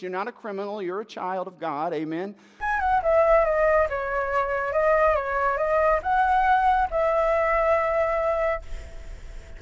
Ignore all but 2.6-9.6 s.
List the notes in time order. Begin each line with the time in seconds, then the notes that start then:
2.60 G#5
2.79 F#5
3.02 E5
3.45 D#5
3.89 C#5
4.72 D#5
5.15 C#5
5.57 D#5
6.02 F#5
6.90 E5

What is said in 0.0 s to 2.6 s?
You're not a criminal. You're a child of God. Amen.